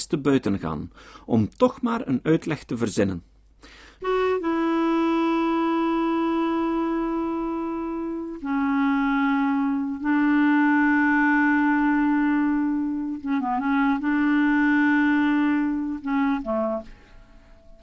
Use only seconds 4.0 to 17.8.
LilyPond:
\new Staff \with { instrumentName = "clarinet" } { \time 4/4 \tempo 4 = 150 fis'4 e'2.~ | e'1~ | e'2. cis'4~ | cis'2. d'4~ |
d'1~ | d'2. cis'8 b8 | cis'4 d'2.~ | d'2 cis'4 a4 | }